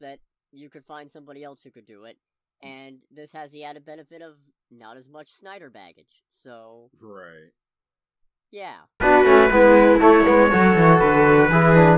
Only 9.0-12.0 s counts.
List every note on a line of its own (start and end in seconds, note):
9.00 9.24 B3
9.00 9.25 D4
9.00 9.51 F#4
9.00 10.00 B4
9.24 9.49 A3
9.24 9.50 C#4
9.50 10.01 G#3
9.50 9.98 B3
9.50 10.49 E4
9.98 10.23 A3
9.98 10.26 A3
9.98 10.99 C#5
10.25 10.52 G#3
10.25 10.50 B3
10.49 10.76 F#3
10.49 11.50 F#4
10.49 11.49 A4
10.76 11.01 E3
10.99 11.49 D3
10.99 11.98 B4
11.49 11.98 E3
11.49 11.74 E4
11.49 11.98 G#4
11.74 11.98 D4